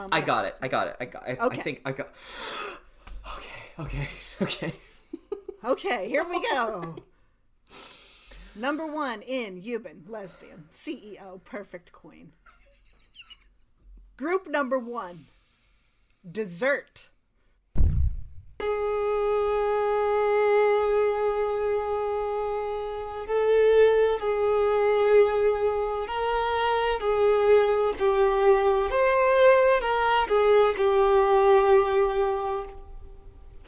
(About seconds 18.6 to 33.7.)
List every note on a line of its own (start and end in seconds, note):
18.60 23.26 G#4
23.26 24.20 A4
24.20 26.07 G#4
26.07 26.99 A#4
26.99 27.93 G#4
27.98 28.90 G4
28.90 29.80 C5
29.80 30.27 A#4
30.28 30.74 G#4
30.77 32.64 G4